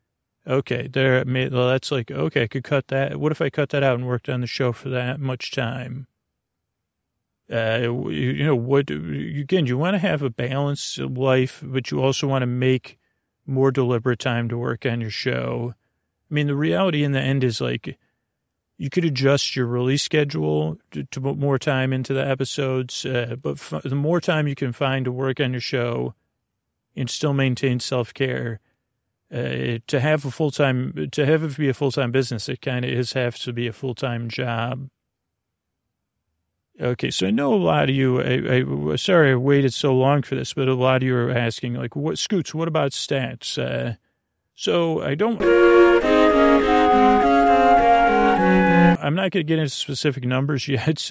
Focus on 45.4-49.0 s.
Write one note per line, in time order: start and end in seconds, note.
45.40 46.01 A#3
45.40 46.00 F4
45.40 46.02 A#4
45.40 45.99 C#5
46.00 46.30 C4
46.00 46.32 D#4
46.00 47.78 G#4
46.00 46.59 D#5
46.30 46.59 A#3
46.30 46.61 C#4
46.61 46.91 C4
46.61 46.89 D#4
46.61 47.22 F#5
46.89 47.21 G#3
46.89 47.18 C4
47.21 48.95 C#4
47.21 47.47 C#4
47.21 48.08 F5
47.47 47.76 C4
47.78 48.07 A#3
47.78 48.36 A#4
48.07 48.36 G#3
48.07 48.35 F#5
48.35 48.66 F#3
48.35 48.95 B4
48.35 48.94 G#5
48.67 48.95 F3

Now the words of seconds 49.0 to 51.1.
I'm not going to get into specific numbers yet.